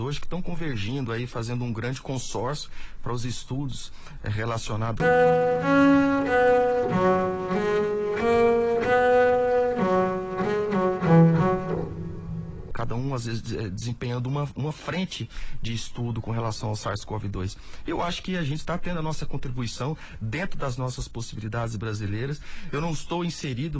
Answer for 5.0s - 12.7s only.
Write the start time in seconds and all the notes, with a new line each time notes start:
5.00 B3
5.62 C#4
6.27 B3
6.91 F#3
7.54 G#3
8.19 A#3
8.84 B3
9.79 F#3
10.44 G#3
10.73 F#3
11.05 E3
11.39 F#3